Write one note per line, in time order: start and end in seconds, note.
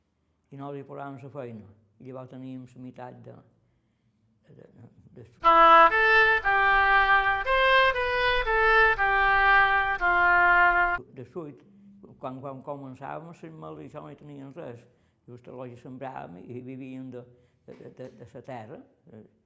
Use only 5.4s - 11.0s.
5.43 5.89 E4
5.89 6.40 A4
6.43 7.45 G4
7.45 7.94 C5
7.94 8.44 B4
8.45 8.96 A4
8.97 9.99 G4
9.99 10.98 F4